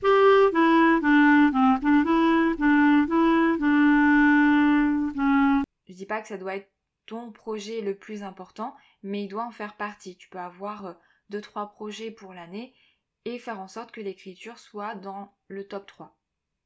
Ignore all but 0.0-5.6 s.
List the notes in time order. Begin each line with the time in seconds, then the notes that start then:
0.02 G4
0.52 E4
1.01 D4
1.52 C4
1.81 D4
2.03 E4
2.58 D4
3.07 E4
3.58 D4
5.14 C#4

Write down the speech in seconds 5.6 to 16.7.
je dis pas que ça doit être ton projet le plus important, mais il doit en faire partie. Tu peux avoir euh, deux, trois projets pour l'année et faire en sorte que l'écriture soit dans le top 3.